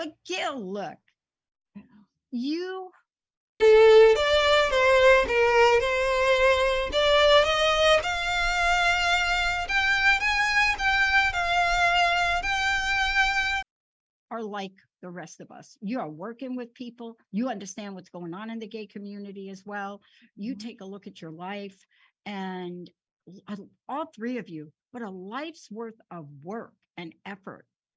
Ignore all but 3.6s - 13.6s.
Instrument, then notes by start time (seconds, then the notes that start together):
violin
3.60 A4
4.15 D5
4.70 C5
5.27 A#4
5.79 C5
6.92 D5
7.44 D#5
8.02 F5
9.68 G5
10.20 G#5
10.78 G5
11.33 F5
12.42 G5